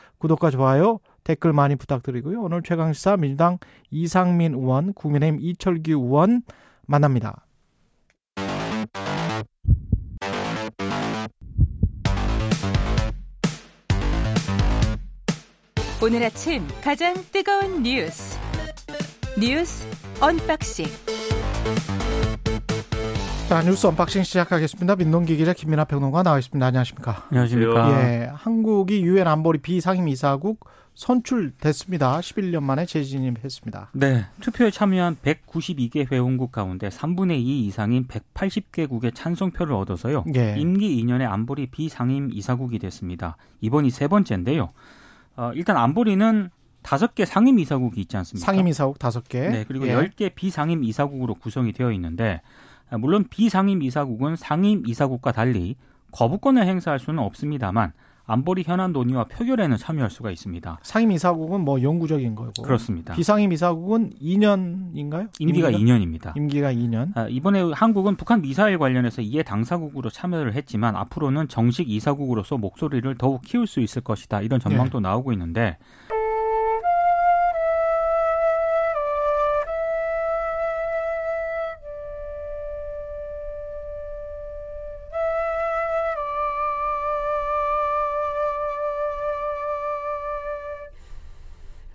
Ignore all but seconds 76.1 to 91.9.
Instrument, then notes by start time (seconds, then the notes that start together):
flute
76.10 A4
76.82 F5
77.52 E5
78.94 D5
79.65 E5
81.76 D5
85.11 E5
86.16 D5